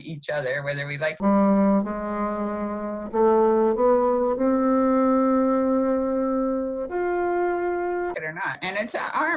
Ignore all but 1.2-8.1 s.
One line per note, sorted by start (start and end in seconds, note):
1.20 1.83 G3
1.83 3.09 G#3
3.11 3.75 A3
3.75 4.36 B3
4.36 6.88 C4
6.88 8.14 F4